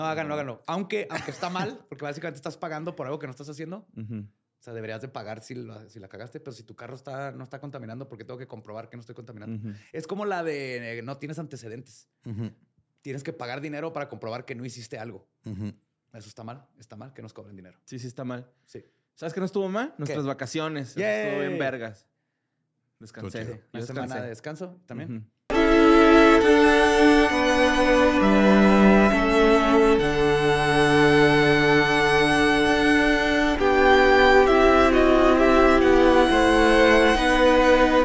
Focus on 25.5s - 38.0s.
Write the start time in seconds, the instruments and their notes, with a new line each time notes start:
25.50 cello C#4, viola E4, violin A4 E5
26.40 cello D4, viola D4, violin F#5
27.30 cello B3, violin B4
28.20 cello G3, violin E5
29.10 cello A3, viola C#4, violin A4
29.98 cello D3, viola D4, violin F#5
32.65 cello D4
33.57 cello B3, violin G4 G5
34.46 cello C4, viola E4, violin E5
34.92 violin F#4 D#5
35.37 violin G4 E5
35.80 cello B3, violin F#5
36.30 cello A3, violin C5
37.15 cello B3, viola D#4, violin B4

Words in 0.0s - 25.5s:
No, háganlo, háganlo. Aunque, aunque está mal, porque básicamente estás pagando por algo que no estás haciendo. O sea, deberías de pagar si la, si la cagaste, pero si tu carro está, no está contaminando, porque tengo que comprobar que no estoy contaminando. Es como la de eh, no tienes antecedentes. Tienes que pagar dinero para comprobar que no hiciste algo. Eso está mal. Está mal que nos cobren dinero. Sí, sí, está mal. Sí. ¿Sabes qué no estuvo mal? Nuestras ¿Qué? vacaciones. Estuvo en vergas. Descansé. Una semana de descanso también.